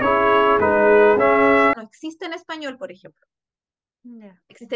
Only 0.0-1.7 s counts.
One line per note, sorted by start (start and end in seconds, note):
0.00 0.58 C#4
0.00 0.60 E4
0.00 1.73 G#4
0.00 0.58 C#5
0.59 1.15 G#3
0.59 1.17 D#4
0.59 1.18 B4
1.15 1.73 C#4
1.15 1.73 E5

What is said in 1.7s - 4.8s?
no existe en español, por ejemplo. Existe